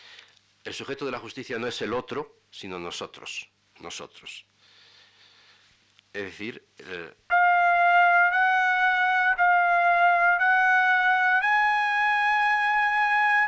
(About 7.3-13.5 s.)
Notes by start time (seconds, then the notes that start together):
7.30 F5
8.31 F#5
9.37 F5
10.39 F#5
11.41 G#5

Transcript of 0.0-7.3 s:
El sujeto de la justicia no es el otro, sino nosotros, nosotros. Es decir, eh,